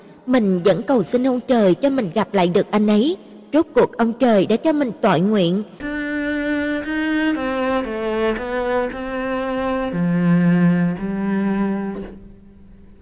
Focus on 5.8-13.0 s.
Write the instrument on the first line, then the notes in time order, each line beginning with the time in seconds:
cello
5.80 D4
6.84 D#4
7.35 C4
7.84 A3
8.37 B3
8.93 C4
9.92 F3
10.99 G3